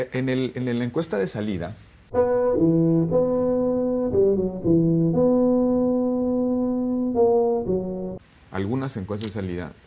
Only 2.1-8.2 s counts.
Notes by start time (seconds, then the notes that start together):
2.14 B3
2.57 E3
3.11 B3
4.12 G3
4.36 F#3
4.64 E3
5.13 B3
7.14 A#3
7.66 F#3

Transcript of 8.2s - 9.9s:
algunas encuestas de salida